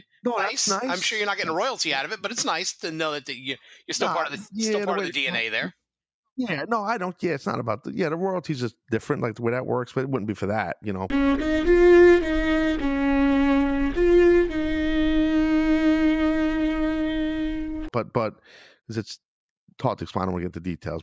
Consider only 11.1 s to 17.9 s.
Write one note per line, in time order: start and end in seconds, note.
11.10 11.38 C#4
11.39 11.65 D#4
11.65 12.21 F4
12.21 12.77 D#4
12.80 13.93 C#4
13.95 14.49 F4
14.49 17.88 D#4